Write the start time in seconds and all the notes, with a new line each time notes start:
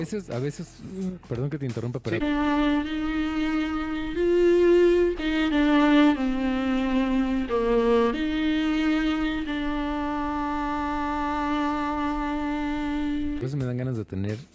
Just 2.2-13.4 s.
2.20 D4
2.84 D#4
4.15 F4
5.18 D#4
5.51 D4
6.15 C4
7.49 A#3
8.13 D#4
9.46 D4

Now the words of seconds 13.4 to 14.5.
a veces me dan ganas de tener,